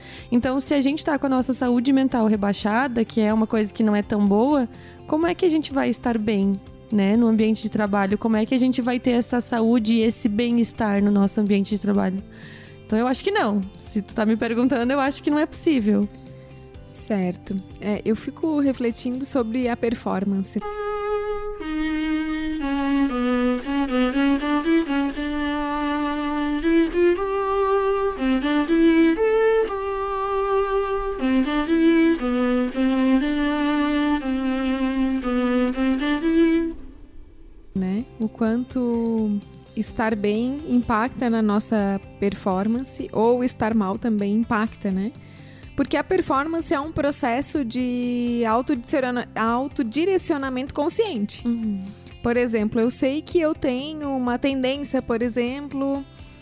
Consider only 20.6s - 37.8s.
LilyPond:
\new Staff \with { instrumentName = "viola" } { \time 4/4 \tempo 4 = 119 gis'2 dis'2 | cis'4 b4 cis'8 b8 cis'8 d'8 | e'8 cis'8 d'2. | e'8 f'8 g'2 c'8 d'8 |
e'4 a'4 g'2~ | g'4 c'8 d'8 e'4 b4 | c'4 d'2 c'4~ | c'4 b4 c'8 d'8 e'4 | }